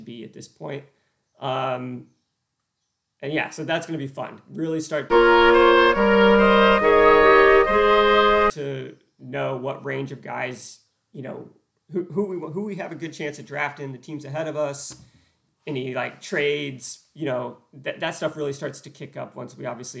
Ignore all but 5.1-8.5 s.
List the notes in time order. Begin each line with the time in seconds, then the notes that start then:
5.10 A#3 F4 A#4 C#5
5.53 C5
5.95 G3 A#4
6.38 C5 D#5
6.80 D#3 G#4 C#5
7.22 G4
7.65 G#3 G#4 C5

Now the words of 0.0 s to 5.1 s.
be at this point. Um, and yeah, so that's going to be fun. Really start